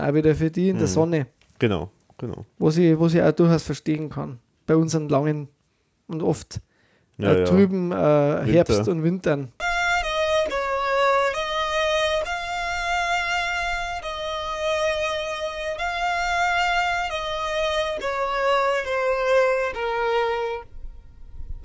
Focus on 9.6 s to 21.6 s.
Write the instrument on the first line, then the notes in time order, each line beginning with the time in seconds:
violin
9.60 F5
10.02 D#5
10.50 C#5
11.34 D#5
12.25 F5
14.02 D#5
15.78 F5
17.09 D#5
18.01 C#5
18.84 C5
19.74 A#4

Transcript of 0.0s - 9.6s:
auch wieder für die in der Mhm. Sonne, Genau, genau. wo sie, wo sie auch durchaus verstehen kann. Bei unseren langen und oft Ja, äh, ja, trüben äh, Herbst und Wintern.